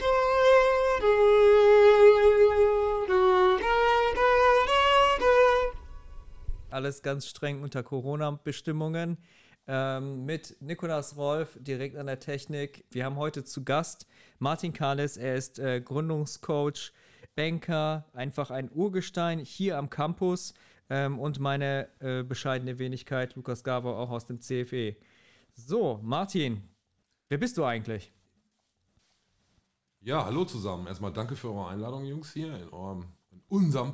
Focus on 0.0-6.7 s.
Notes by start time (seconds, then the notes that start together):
0.00 C5
1.00 G#4
3.07 F#4
3.61 A#4
4.15 B4
4.66 C#5
5.20 B4